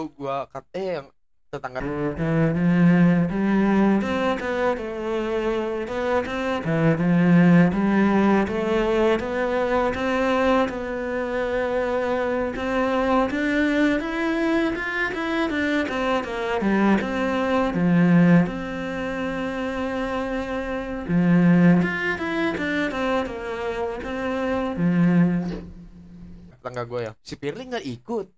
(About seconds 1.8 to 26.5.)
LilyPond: \new Staff \with { instrumentName = "cello" } { \time 4/4 \tempo 4 = 81 d8 e8 f4 g4 c'8 b8 | a4. b8 c'8 e8 f4 | g4 a4 b4 c'4 | b2~ b8 c'4 d'8~ |
d'8 e'4 f'8 e'8 d'8 c'8 ais8 | g8 c'4 f4 c'4.~ | c'2 f4 f'8 e'8 | d'8 c'8 ais4 c'4 f4 | }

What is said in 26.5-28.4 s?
tetangga gue ya si Pirli nggak ikut